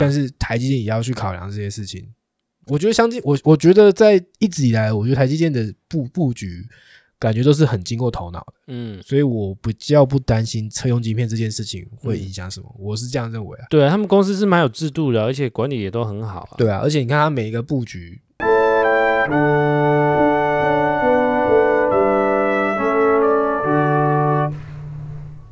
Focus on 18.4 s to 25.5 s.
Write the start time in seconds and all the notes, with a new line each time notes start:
18.40 A3 E4 C#5 A5
18.84 G5
19.26 D3 D4 A4 F#5
20.16 D4
20.61 C#4
21.01 B3 B4
21.47 A3
21.90 G3 E5
22.75 A3 C#4 A4
23.21 D5
23.64 D3 F#4